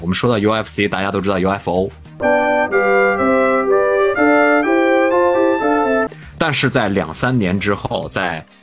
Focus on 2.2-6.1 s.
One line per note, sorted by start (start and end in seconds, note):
2.20 2.69 B3
2.20 2.71 D4
2.20 2.68 D5
2.20 2.70 G5
2.69 3.17 G3
2.69 4.16 G4
2.69 3.16 B4
2.69 3.17 F5
3.16 3.65 C4
3.16 3.65 C5
3.16 3.65 E5
3.65 4.13 G4
3.65 4.02 B4
3.65 4.15 D5
4.02 4.14 C#5
4.15 4.64 D4
4.15 4.63 A4
4.15 4.65 D5
4.15 4.62 F5
4.62 5.12 E4
4.62 5.10 G4
4.62 5.60 C5
4.62 5.10 G5
5.10 5.34 F4
5.10 6.07 A5
5.34 5.59 E4
5.34 5.58 G4
5.59 5.84 D4
5.59 6.07 A4
5.59 5.85 F5
5.84 6.07 C4
5.84 6.07 E5